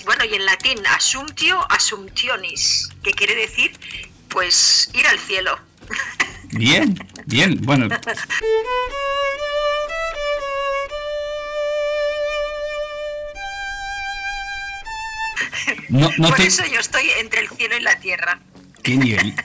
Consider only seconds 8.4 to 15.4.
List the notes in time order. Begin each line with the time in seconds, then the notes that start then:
8.41 A4
8.64 B4
8.90 C#5
9.37 D5
9.88 E5
10.14 D5
10.39 C#5
10.89 D5
13.34 G5
14.85 A5